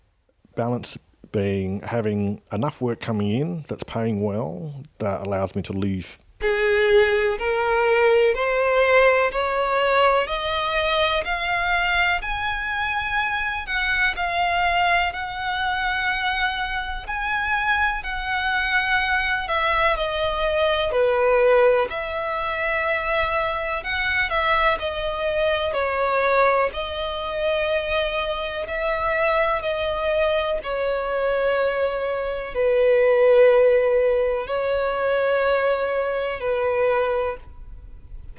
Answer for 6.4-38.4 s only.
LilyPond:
\new Staff \with { instrumentName = "violin" } { \time 4/4 \tempo 4 = 62 gis'4 ais'4 c''4 cis''4 | dis''4 f''4 gis''4. fis''8 | f''4 fis''2 gis''4 | fis''4. e''8 dis''4 b'4 |
e''2 fis''8 e''8 dis''4 | cis''4 dis''2 e''4 | dis''4 cis''2 b'4~ | b'4 cis''2 b'4 | }